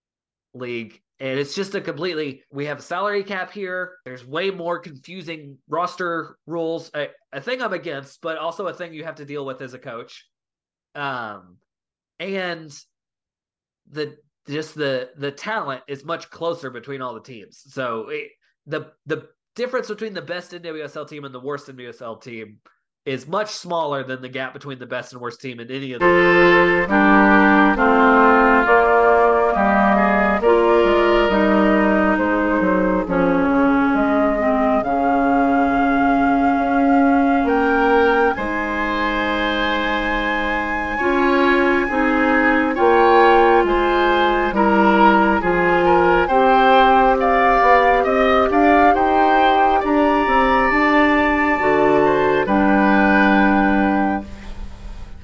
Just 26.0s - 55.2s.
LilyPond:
<<
  \new Staff \with { instrumentName = "flute" } { \time 4/4 \tempo 4 = 68 c''4 ais'4 c''4 d''4 | dis''4 d''4 dis''4 c''4 | cis''4 dis''4 f''2~ | f''4 g''4 gis''2~ |
gis''2. g''4 | gis''4 ais''4 gis''4 g''4 | f''4 dis''8 f''8 g''4 ais''4 | a''2 g''2 | }
  \new Staff \with { instrumentName = "oboe" } { \time 4/4 a'4 g'4 f'2 | g'8 gis'8 ais'2 gis'4~ | gis'1~ | gis'4 ais'4 c''2~ |
c''4 cis''4 gis'4 cis''4 | c''4 ais'4 gis'8 ais'8 c''4 | d''4 dis''8 d''8 c''4 d''4~ | d''4. c''8 b'2 | }
  \new Staff \with { instrumentName = "clarinet" } { \time 4/4 f'4 d'4 c'4 ais4~ | ais4 f'4 dis'2 | cis'4. c'8 cis'2~ | cis'2 dis'2~ |
dis'4 f'4 dis'4 f'4~ | f'4 e'4 f'4 g'4~ | g'1~ | g'4 fis'4 d'2 | }
  \new Staff \with { instrumentName = "bassoon" } { \time 4/4 f4 g4 a4 ais4 | g4 ais8 gis8 g4 gis8 fis8 | f8 cis8 gis4 cis2 | cis'4 ais4 gis2~ |
gis4 cis'4 c'4 ais4 | gis4 g4 f4 c'4~ | c'8 b8 c'8 d'8 dis'4 d'8 c'8 | d'4 d4 g2 | }
>>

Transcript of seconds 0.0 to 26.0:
League, and it's just a completely we have a salary cap here. There's way more confusing roster rules. A, a thing I'm against, but also a thing you have to deal with as a coach. Um, and the just the the talent is much closer between all the teams. So it, the the difference between the best NWSL team and the worst NWSL team is much smaller than the gap between the best and worst team in any of